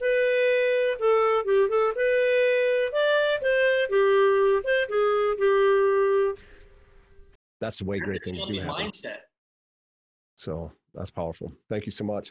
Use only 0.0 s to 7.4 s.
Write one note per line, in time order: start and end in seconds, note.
0.00 0.98 B4
0.99 1.45 A4
1.45 1.69 G4
1.69 1.93 A4
1.95 2.92 B4
2.92 3.40 D5
3.41 3.89 C5
3.89 4.62 G4
4.63 4.88 C5
4.88 5.37 G#4
5.37 6.35 G4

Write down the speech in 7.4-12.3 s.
That's the way great things do happen. mindset. So that's powerful. Thank you so much.